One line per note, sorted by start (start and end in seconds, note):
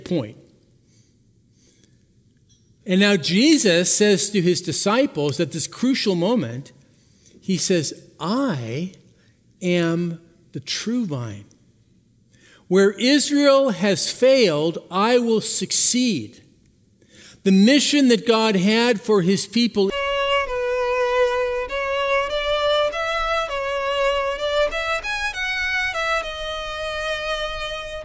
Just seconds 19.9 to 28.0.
19.90 20.46 C#5
20.46 21.67 B4
21.69 22.29 C#5
22.29 22.90 D5
22.92 23.48 E5
23.48 24.38 C#5
24.38 24.68 D5
24.71 25.01 E5
25.03 25.33 G#5
25.33 25.93 F#5
25.93 26.22 E5
26.22 28.04 D#5